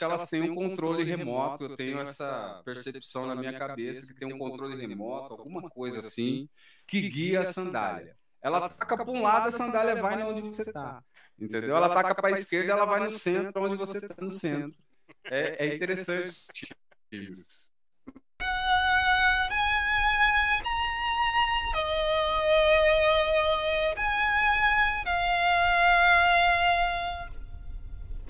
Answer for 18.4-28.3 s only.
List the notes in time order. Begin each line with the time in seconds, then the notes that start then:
18.40 F#5
19.50 G#5
20.64 A#5
21.73 D#5
23.96 G#5
25.05 F5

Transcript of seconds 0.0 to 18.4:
elas têm um controle remoto, eu tenho essa percepção na minha cabeça que tem um controle remoto, alguma coisa assim, que guia a sandália. Ela taca para um lado, a sandália vai onde você está. Entendeu? Ela taca para a esquerda, ela vai no centro, onde você está no centro. É, é interessante isso.